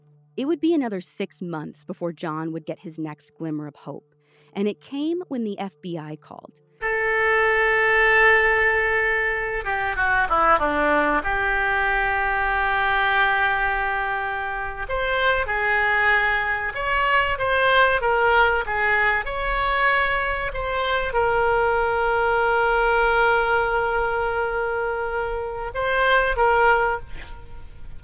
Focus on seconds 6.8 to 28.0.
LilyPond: \new Staff \with { instrumentName = "oboe" } { \time 4/4 \tempo 4 = 95 a'1~ | a'8 g'8 fis'8 e'8 d'4 g'4~ | g'1~ | g'8. c''4 gis'2 cis''16~ |
cis''8. c''4 ais'4 gis'4 cis''16~ | cis''4.~ cis''16 c''4 ais'4~ ais'16~ | ais'1~ | ais'2 c''4 ais'4 | }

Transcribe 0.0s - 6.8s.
It would be another six months before John would get his next glimmer of hope, and it came when the FBI called.